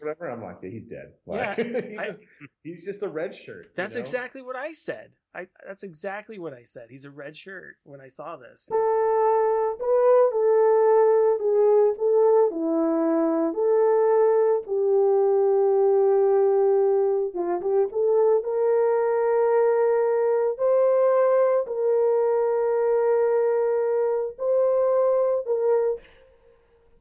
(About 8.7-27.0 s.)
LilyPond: \new Staff \with { instrumentName = "horn" } { \time 4/4 \tempo 4 = 111 a'2 b'4 a'4~ | a'4 gis'4 a'4 e'4~ | e'4 a'2 g'4~ | g'1 |
f'8 g'8 a'4 ais'2~ | ais'2 c''2 | ais'1~ | ais'4 c''2 ais'4 | }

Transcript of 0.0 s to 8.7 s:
whatever. I'm like, yeah, he's dead. Like, he's, I- just, he's just a red shirt. you That's know? exactly what I said. I that's exactly what I said. He's a red shirt when I saw this.